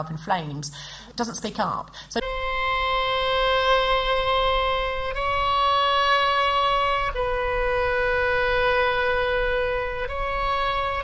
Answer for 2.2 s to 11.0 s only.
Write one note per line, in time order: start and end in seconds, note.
2.20 5.14 C5
5.14 7.11 C#5
7.14 10.08 B4
10.08 11.03 C#5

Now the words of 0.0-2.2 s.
up in flames, doesn't speak up. So